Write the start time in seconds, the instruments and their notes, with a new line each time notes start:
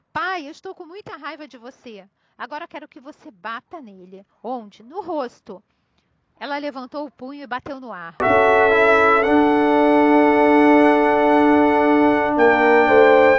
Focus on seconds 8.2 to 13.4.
8.20 tuba C#4, trombone F#4, horn A4, trumpet E5
8.70 trombone E4
9.23 trombone D4, tuba D4, trumpet F#5
12.36 tuba A#3, horn A#4, trumpet G5
12.87 tuba A3, horn C5